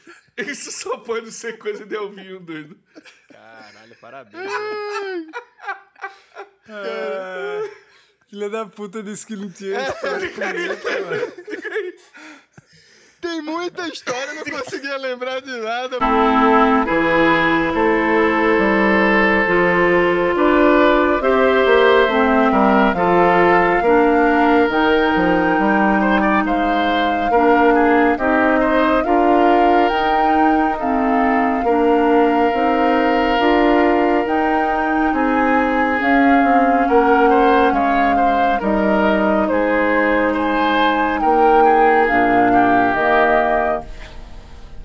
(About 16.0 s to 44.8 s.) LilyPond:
<<
  \new Staff \with { instrumentName = "flute" } { \time 4/4 \tempo 4 = 69 a'4 b'4 c''2~ | c''4 d''4 e''2 | f''2 g''2 | f''2 dis''4 f''4 |
g''4 f''2.~ | f''4 g''4 gis''4 f''4 | fis''4 f''4 dis''4 c''4 | gis''4 g''4 f''4 dis''4 | }
  \new Staff \with { instrumentName = "oboe" } { \time 4/4 e'4 gis'4 a'2~ | a'4 b'4 c''4. ais'8 | a'4 ais'2~ ais'8 c''16 d''16 | c''4 ais'8 gis'8 g'8 c''8 ais'4~ |
ais'4 a'4 ais'2~ | ais'2 gis'2 | ais'8 c''8 cis''8 c''8 ais'4 gis'4 | c''4 ais'8 gis'4 g'4. | }
  \new Staff \with { instrumentName = "clarinet" } { \time 4/4 c'4 e'2. | f'2 g'4 c'4 | f'4 d'4 dis'2~ | dis'4 d'4 dis'4 f'4 |
dis'4 c'4 d'4 dis'4 | f'4 dis'2 cis'4~ | cis'2 dis'2~ | dis'2 d'4 ais4 | }
  \new Staff \with { instrumentName = "bassoon" } { \time 4/4 a4 e4 a4 g4 | f4 d'4 c'8 ais8 a8 g8 | f4 ais4 dis8 f8 g4 | gis4 ais4 c'4 d'4 |
dis'2 ais4 c'4 | d'4 dis'4 c'4 cis'8 c'8 | ais4 gis4 g4 gis4~ | gis4 ais4 ais,4 dis4 | }
>>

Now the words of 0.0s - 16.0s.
Isso só pode ser coisa de Alvinho, doido. Caralho, parabéns. Ah, filha da puta disse que não tinha história comigo, mano. Muita história, não conseguia lembrar de nada,